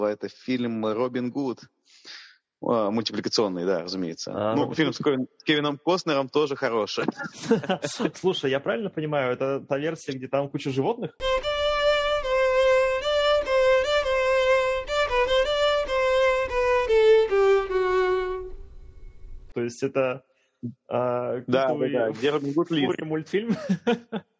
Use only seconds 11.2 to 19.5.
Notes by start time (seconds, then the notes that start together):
11.20 C5
11.43 D5
12.22 C5
13.01 D5
13.46 C5
13.84 D5
14.03 C5
14.88 D5
15.09 B4
15.27 C5
15.45 D5
15.87 C5
16.49 B4
16.87 A4
17.29 G4
17.69 F#4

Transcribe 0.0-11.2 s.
Это фильм «Робин Гуд». А, мультипликационный, да, разумеется. А, ну, ну, фильм с, Кевин, с Кевином Костнером тоже хороший. Слушай, я правильно понимаю, это та версия, где там куча животных?